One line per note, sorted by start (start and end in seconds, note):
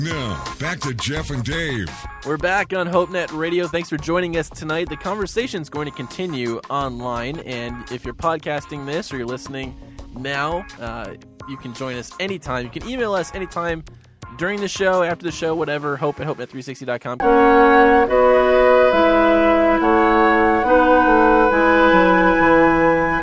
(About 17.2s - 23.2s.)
17.20 18.07 A#3
17.20 18.06 C#4
17.20 18.06 C#5
17.20 18.06 F#5
18.06 18.92 B3
18.06 18.91 F#4
18.06 19.80 B4
18.06 18.91 D#5
18.91 19.78 G#3
18.91 20.63 E4
18.91 19.77 E5
19.79 20.62 A3
19.79 20.66 C#5
19.79 21.50 F#5
20.62 21.05 B3
20.62 21.49 D#4
20.62 23.22 B4
21.06 21.48 A3
21.49 21.91 G#3
21.49 23.21 E4
21.49 23.21 G#5
21.91 22.34 F#3
22.39 23.22 E3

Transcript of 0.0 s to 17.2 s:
Now, back to Jeff and Dave. We're back on HopeNet Radio. Thanks for joining us tonight. The conversation is going to continue online, and if you're podcasting this or you're listening now, uh, you can join us anytime. You can email us anytime during the show, after the show, whatever. Hope at hope HopeNet360.com.